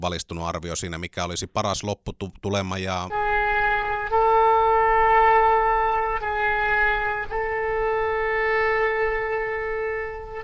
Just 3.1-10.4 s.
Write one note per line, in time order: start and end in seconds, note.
3.10 4.10 G#4
4.10 6.21 A4
6.21 7.26 G#4
7.30 10.44 A4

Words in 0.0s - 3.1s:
valistunut arvio siinä, mikä olisi paras lopputulema ja